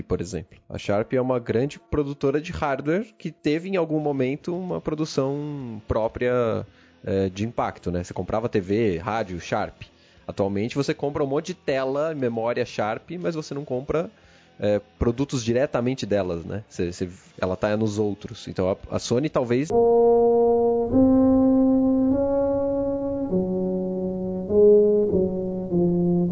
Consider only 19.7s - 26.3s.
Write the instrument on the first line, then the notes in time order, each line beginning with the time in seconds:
tuba
19.70 A#3
20.92 C4
22.11 C#4
23.29 F#3
24.48 G#3
25.12 F#3
25.71 F3